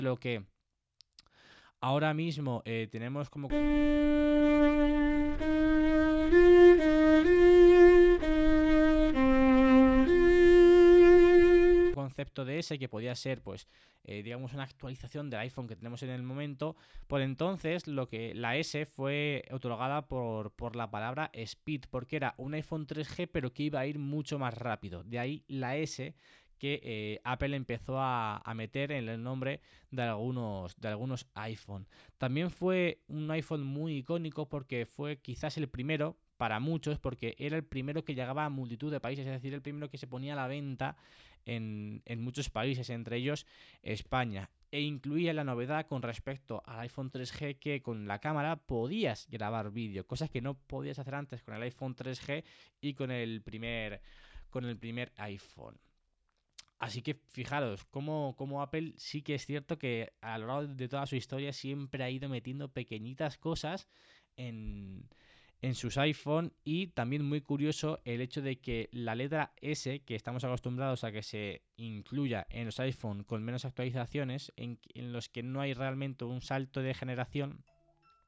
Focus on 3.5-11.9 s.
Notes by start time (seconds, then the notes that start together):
3.50 D4
5.40 D#4
6.31 F4
6.78 D#4
7.24 F4
8.21 D#4
9.13 C4
10.06 F4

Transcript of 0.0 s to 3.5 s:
lo que ahora mismo eh, tenemos como